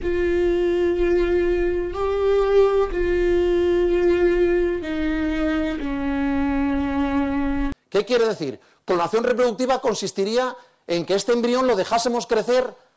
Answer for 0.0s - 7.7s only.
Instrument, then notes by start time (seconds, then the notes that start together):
viola
0.02 F4
1.93 G4
2.91 F4
4.82 D#4
5.79 C#4